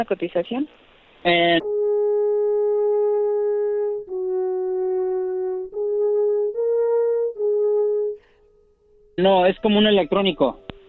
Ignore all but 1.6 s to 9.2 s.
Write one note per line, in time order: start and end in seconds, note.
1.60 4.07 G#4
4.07 5.71 F#4
5.72 6.54 G#4
6.54 7.35 A#4
7.35 8.18 G#4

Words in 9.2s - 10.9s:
no es como un electrónico